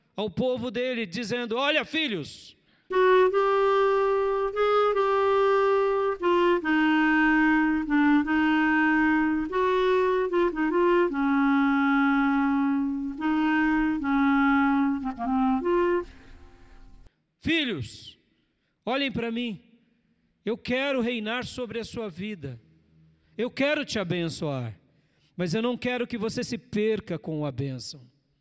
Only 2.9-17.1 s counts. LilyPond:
\new Staff \with { instrumentName = "clarinet" } { \time 4/4 \tempo 4 = 146 fis'4 g'2. | gis'4 g'2. | f'4 dis'2. | d'4 dis'2. |
fis'2 f'8 dis'8 f'4 | cis'1~ | cis'4 dis'2 cis'4~ | cis'4. c'16 ais16 c'4 f'4 | }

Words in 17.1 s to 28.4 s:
filhos, olhem para mim. Eu quero reinar sobre a sua vida. Eu quero te abençoar. Mas eu não quero que você se perca com a bênção.